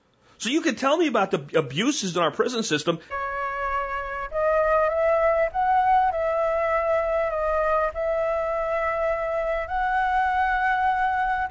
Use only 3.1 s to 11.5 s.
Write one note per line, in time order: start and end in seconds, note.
3.10 4.30 C#5
4.31 4.89 D#5
4.89 5.49 E5
5.52 6.11 F#5
6.11 7.30 E5
7.30 7.90 D#5
7.94 9.67 E5
9.67 11.47 F#5